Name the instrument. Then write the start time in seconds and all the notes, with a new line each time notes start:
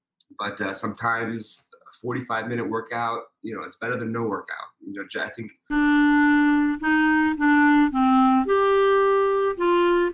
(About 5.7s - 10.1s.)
clarinet
5.70 D4
6.80 D#4
7.37 D4
7.90 C4
8.45 G4
9.56 F4